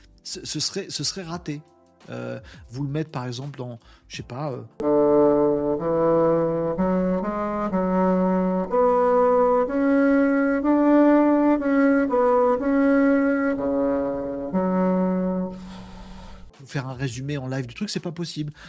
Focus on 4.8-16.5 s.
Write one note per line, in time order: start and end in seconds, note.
4.80 5.77 D3
5.78 6.75 E3
6.76 7.21 F#3
7.21 7.70 G#3
7.70 8.67 F#3
8.69 9.66 B3
9.67 10.62 C#4
10.62 11.59 D4
11.59 12.07 C#4
12.08 12.57 B3
12.59 13.56 C#4
13.56 14.52 C#3
14.52 15.48 F#3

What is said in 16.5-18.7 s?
faire un résumé en live du truc, c'est pas possible.